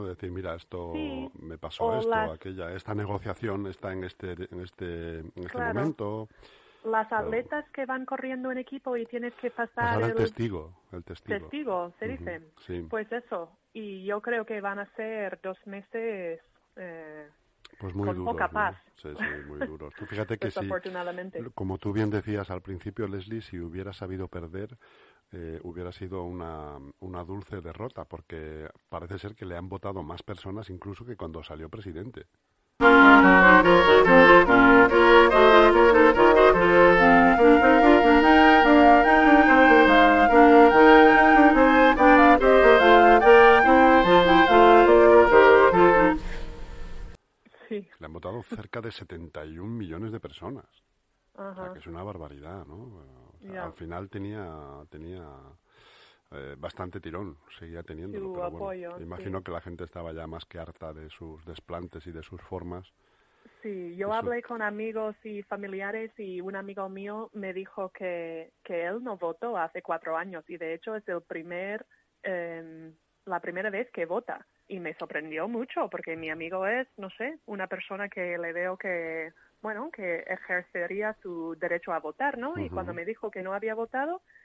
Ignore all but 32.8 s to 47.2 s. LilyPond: <<
  \new Staff \with { instrumentName = "flute" } { \time 4/4 \tempo 4 = 144 ais'4. c''8 cis''4 c''4 | ais'4 cis''4 dis''4 cis''8 c''8 | cis''8 dis''8 c''4 f''2~ | f''4 g''4 f''4 g''4~ |
g''4 f''2 g''4~ | g''4 gis''4 g''8 f''8 dis''4 | f''4 g''2 a''8 g''8 | f''4 d''4 c''2 | }
  \new Staff \with { instrumentName = "oboe" } { \time 4/4 f'4 fis'4 ais'4 a'4 | f'4 ais'4 c''4 ais'8 a'8 | ais'8 c''8 a'2 ais'4~ | ais'1 |
c''2 ais'2~ | ais'4 c''4 d''4 c''4~ | c''4 d''4 c''2~ | c''4. ais'4. a'4 | }
  \new Staff \with { instrumentName = "clarinet" } { \time 4/4 cis'4. dis'8 f'8 fis'8 c'8 f'8 | cis'4 f'4 fis'8 f'4 dis'8 | f'8 fis'8 f'4 c'4 d'8 dis'8 | f'8 d'8 dis'4 ais4 dis'4~ |
dis'2 d'4 dis'4~ | dis'2 d'4 g'4 | f'4 ais'4 e'4 f'8 e'8 | f'2 g'4 f'8 dis'8 | }
  \new Staff \with { instrumentName = "bassoon" } { \time 4/4 ais8 gis8 fis4 f8 dis8 f4 | ais,4 ais4 a4 ais4 | dis4 f2 ais8 c'8 | d'8 ais8 dis'4 d'4 dis'8 d'8 |
c'8 ais8 gis4 ais4 dis4 | dis'8 d'8 c'4 b4 c'8 ais8 | a4 ais4 c'4 f4 | a4 ais4 dis4 f4 | }
>>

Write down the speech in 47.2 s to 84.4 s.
Sí, Le han votado cerca de 71 millones de personas. O sea, ajá. que es una barbaridad, ¿no? O sea, Ya. Al final tenía, tenía eh, bastante tirón, seguía teniéndolo. Su pero bueno, apoyo, imagino sí. que la gente estaba ya más que harta de sus desplantes y de sus formas. Sí, yo hablé con amigos y familiares y un amigo mío me dijo que, que él no votó hace cuatro años y de hecho es el primer, eh, la primera vez que vota y me sorprendió mucho porque mi amigo es, no sé, una persona que le veo que, bueno, que ejercería su derecho a votar, ¿no? Y cuando me dijo que no había votado